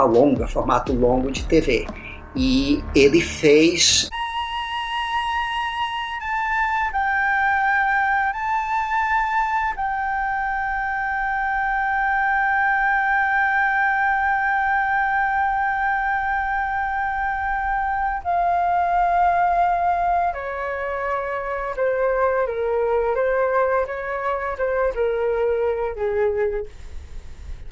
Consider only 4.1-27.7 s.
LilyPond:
\new Staff \with { instrumentName = "flute" } { \time 4/4 \tempo 4 = 85 ais''2. a''4 | g''2 a''2 | g''1~ | g''1~ |
g''1 | f''2. cis''4~ | cis''4 c''4 ais'4 c''4 | cis''4 c''8 ais'4. gis'4 | }